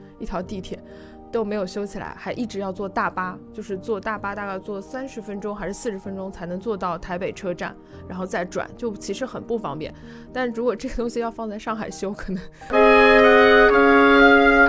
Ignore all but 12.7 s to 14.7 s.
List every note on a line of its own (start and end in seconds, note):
12.70 13.68 C4
12.70 14.68 G#4
12.70 13.69 D#5
12.70 13.22 G#5
13.22 13.72 F#5
13.69 14.68 C#4
13.69 14.18 C#5
13.69 14.68 F5
14.19 14.68 F5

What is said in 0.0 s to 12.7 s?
一条地铁。都没有修起来，还一直要坐大巴，就是坐大巴大概坐三十分钟还是四十分钟才能坐到台北车站，然后再转，就其实很不方便。但如果这个东西要放在上海修，可能